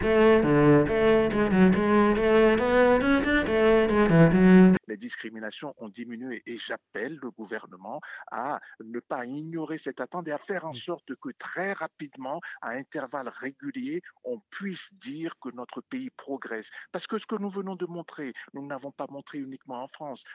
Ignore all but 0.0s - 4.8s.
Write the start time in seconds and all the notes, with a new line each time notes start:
0.02 A3
0.43 D3
0.88 A3
1.31 G#3
1.51 F#3
1.75 G#3
2.15 A3
2.58 B3
3.01 C#4
3.24 D4
3.46 A3
3.89 G#3
4.09 E3
4.32 F#3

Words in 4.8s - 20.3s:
les discriminations ont diminué. Et j'appelle le gouvernement à ne pas ignorer cette attente et à faire en sorte que très rapidement, à intervalles réguliers, on puisse dire que notre pays progresse. Parce que ce que nous venons de montrer, nous n'avons pas montré uniquement en France,